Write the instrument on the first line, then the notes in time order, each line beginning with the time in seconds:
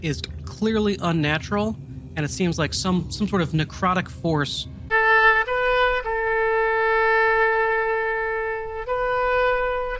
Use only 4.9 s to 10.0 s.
oboe
4.90 A4
5.46 B4
6.04 A4
8.86 B4